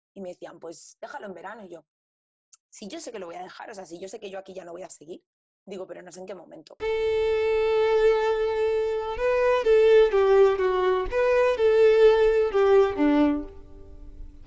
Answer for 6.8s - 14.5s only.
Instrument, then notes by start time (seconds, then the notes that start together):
violin
6.80 A4
9.17 B4
9.64 A4
10.12 G4
10.58 F#4
11.11 B4
11.56 A4
12.51 G4
12.95 D4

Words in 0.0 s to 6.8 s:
y me decían, pues déjalo en verano. Y yo, si yo sé que lo voy a dejar, o sea, si yo sé que yo aquí ya no voy a seguir, digo, pero no sé en qué momento.